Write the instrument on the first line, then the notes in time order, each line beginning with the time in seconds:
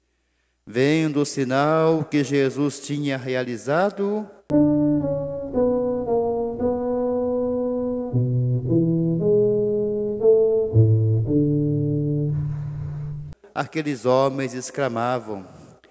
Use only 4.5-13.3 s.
tuba
4.50 D4
5.00 C#4
5.54 B3
6.06 A#3
6.59 B3
8.12 B2
8.68 E3
9.19 G#3
10.20 A3
10.73 A2
11.26 D3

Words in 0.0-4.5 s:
Vendo o sinal que Jesus tinha realizado,